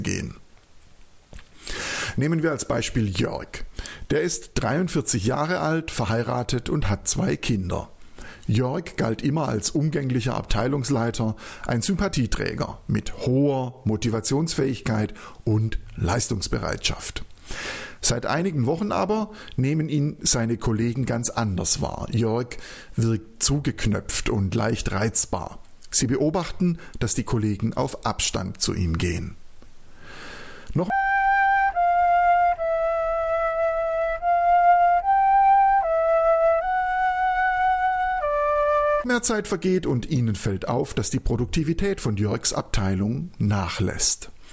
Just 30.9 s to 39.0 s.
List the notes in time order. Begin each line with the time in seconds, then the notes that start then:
30.90 G5
31.73 F5
32.57 E5
34.19 F5
35.01 G5
35.82 E5
36.61 F#5
38.21 D5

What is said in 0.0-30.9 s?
gehen. Nehmen wir als Beispiel Jörg. Der ist 43 Jahre alt, verheiratet und hat zwei Kinder. Jörg galt immer als umgänglicher Abteilungsleiter, ein Sympathieträger mit hoher Motivationsfähigkeit und Leistungsbereitschaft. Seit einigen Wochen aber nehmen ihn seine Kollegen ganz anders wahr. Jörg wirkt zugeknöpft und leicht reizbar. Sie beobachten, dass die Kollegen auf Abstand zu ihm gehen. Noch